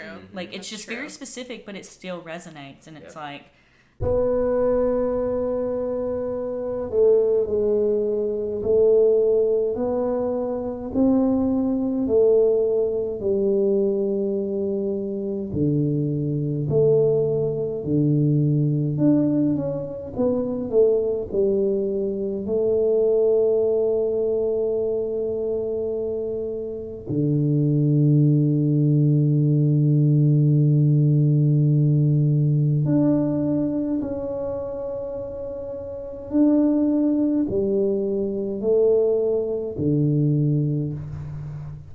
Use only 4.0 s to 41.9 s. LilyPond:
\new Staff \with { instrumentName = "tuba" } { \time 4/4 \tempo 4 = 52 b2~ b8 a8 gis4 | a4 b4 c'4 a4 | g2 d4 a4 | d4 d'8 cis'8 b8 a8 g4 |
a1 | d1~ | d4 d'4 cis'2 | d'4 g4 a4 d4 | }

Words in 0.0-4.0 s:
Mhm. like it's That's just true. very specific, but it still resonates, and it's Yeah. like